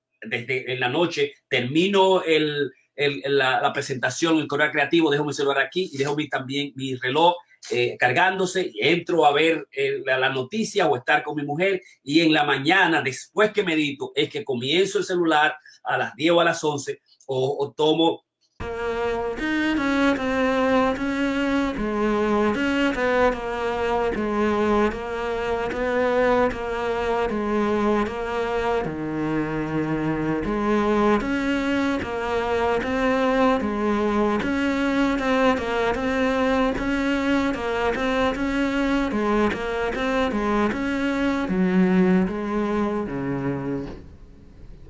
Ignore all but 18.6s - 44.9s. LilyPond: \new Staff \with { instrumentName = "cello" } { \time 4/4 \tempo 4 = 76 ais4 dis'8 cis'8 c'4 cis'4 | gis4 cis'8 b8 ais4 gis4 | ais4 b4 ais4 gis4 | ais4 dis2 gis4 |
cis'4 ais4 c'4 gis4 | cis'4 c'8 ais8 c'4 cis'4 | ais8 c'8 cis'4 gis8 ais8 c'8 gis8 | cis'4 fis4 gis4 cis4 | }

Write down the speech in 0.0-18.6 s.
desde en la noche, termino el, la, presentación, el correo creativo, dejo mi celular aquí y dejo mi, también mi reloj eh, cargándose, entro a ver eh, la, noticia o estar con mi mujer y en la mañana, después que medito, es que comienzo el celular a las 10 o a las 11 o, tomo